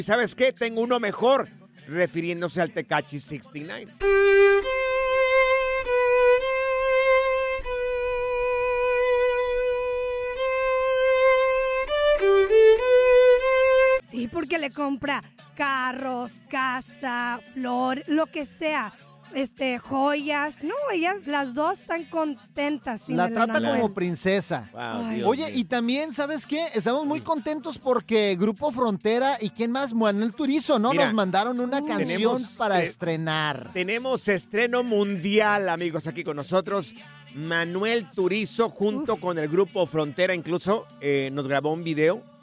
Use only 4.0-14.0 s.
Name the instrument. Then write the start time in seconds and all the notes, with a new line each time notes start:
violin
4.01 G4
4.63 C5
5.85 B4
6.40 C5
7.64 B4
10.36 C5
11.87 D5
12.20 G4
12.49 A4
12.79 B4
13.39 C5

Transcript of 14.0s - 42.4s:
Sí, porque le compra carros, casa, flor, lo que sea. Este, joyas. No, ellas, las dos están contentas. sin la trata como princesa. Wow, Ay. Dios Oye, y también, ¿sabes qué? Estamos muy contentos porque Grupo Frontera y quién más, Manuel Turizo, ¿no? Mira, Nos mandaron una canción tenemos, para eh, estrenar. Tenemos estreno mundial, amigos, aquí con nosotros. Manuel Turizo junto con el grupo Frontera, incluso eh, nos grabó un video,